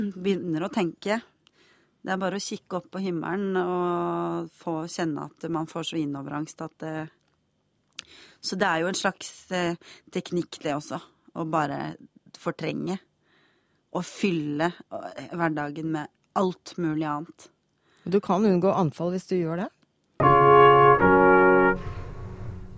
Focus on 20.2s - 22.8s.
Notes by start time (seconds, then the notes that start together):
20.20 C#3 F4 G#4 C#5
20.98 F#3 C#4 F#4 A#4